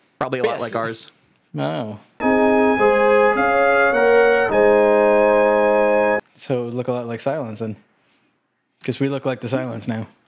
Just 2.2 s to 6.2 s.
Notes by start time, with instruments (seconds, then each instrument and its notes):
2.20 tuba C4, trombone D#4, horn G#4, trumpet G#5
2.78 tuba G#3, trombone G#4, horn C5
3.35 tuba C#4, horn C#5, trumpet F5
3.91 tuba A#3, trombone A#4, trumpet F#5
4.48 tuba G#3, trombone D#4, horn C5, trumpet G#5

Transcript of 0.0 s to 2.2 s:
probably a lot Yes. like ours. oh,